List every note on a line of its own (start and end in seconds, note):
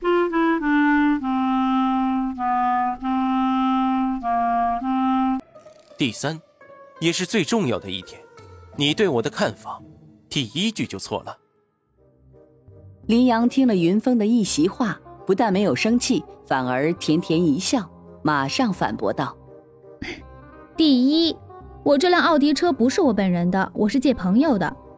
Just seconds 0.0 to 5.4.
0.01 0.30 F4
0.30 0.59 E4
0.59 1.19 D4
1.20 2.35 C4
2.35 2.96 B3
3.01 4.21 C4
4.21 4.81 A#3
4.81 5.40 C4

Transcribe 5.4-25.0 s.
第三，也是最重要的一点，你对我的看法，第一句就错了。林阳听了云峰的一席话，不但没有生气，反而甜甜一笑，马上反驳道：“第一，我这辆奥迪车不是我本人的，我是借朋友的，